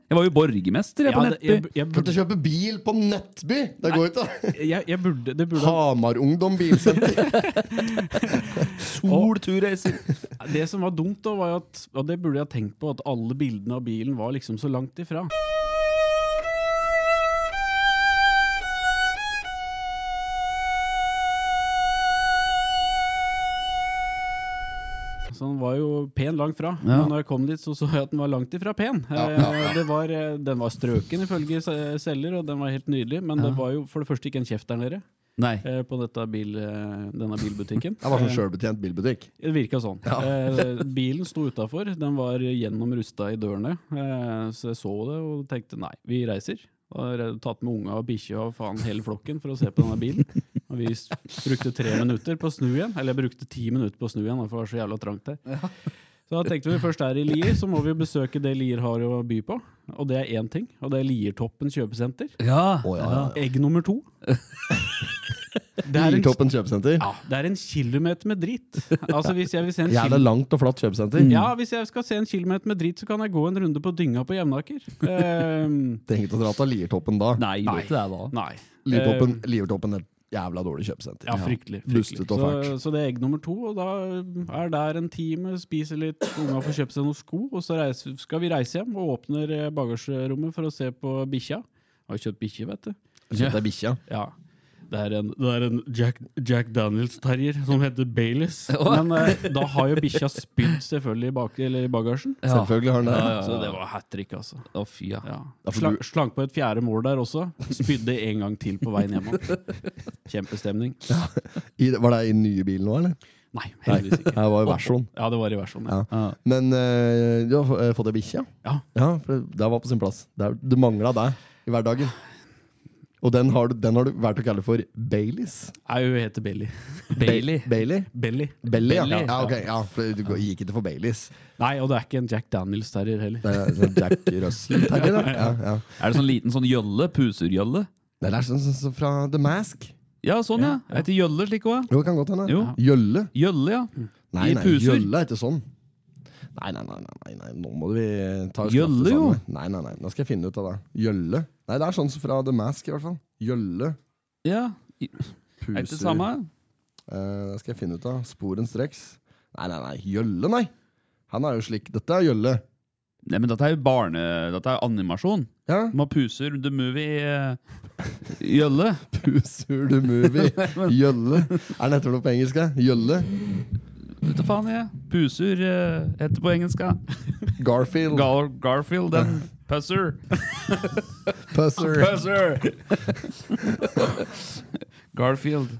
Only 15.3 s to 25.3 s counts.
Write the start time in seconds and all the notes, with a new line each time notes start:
15.30 D#5
16.43 E5
17.51 G5
18.61 F#5
19.16 G#5
19.44 F#5